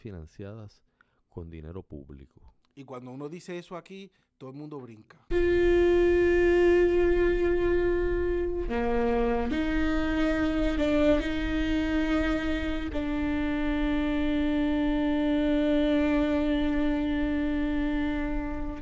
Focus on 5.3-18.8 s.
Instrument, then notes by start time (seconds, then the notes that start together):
viola
5.31 F4
8.68 A#3
9.51 D#4
10.78 D4
11.20 D#4
12.92 D4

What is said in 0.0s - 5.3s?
financiadas con dinero público. Y cuando uno dice eso aquí, todo el mundo brinca.